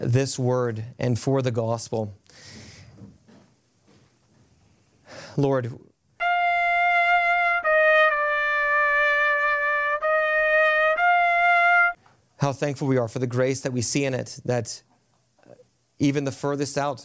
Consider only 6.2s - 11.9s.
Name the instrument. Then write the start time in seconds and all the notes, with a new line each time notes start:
trumpet
6.20 F5
7.63 D#5
8.10 D5
10.01 D#5
10.97 F5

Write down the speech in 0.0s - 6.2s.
this word and for the gospel. Lord,